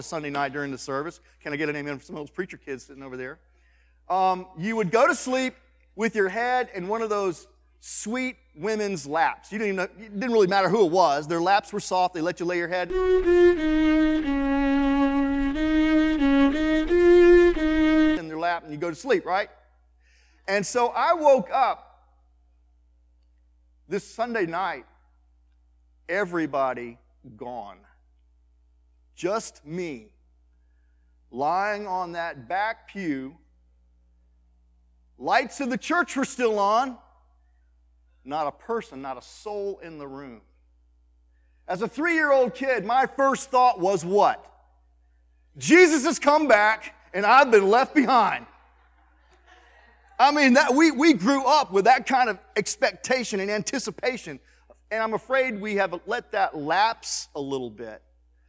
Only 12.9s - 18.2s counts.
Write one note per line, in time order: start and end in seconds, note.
12.90 13.23 F#4
13.24 13.56 F4
13.56 14.22 D#4
14.23 15.54 C#4
15.54 16.18 D#4
16.18 16.51 C#4
16.52 16.85 D#4
16.88 17.54 F4
17.55 18.17 D#4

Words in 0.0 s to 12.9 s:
Sunday night during the service. Can I get an amen from some of those preacher kids sitting over there? Um, you would go to sleep with your head in one of those sweet women's laps. You didn't, even know, it didn't really matter who it was. Their laps were soft. They let you lay your head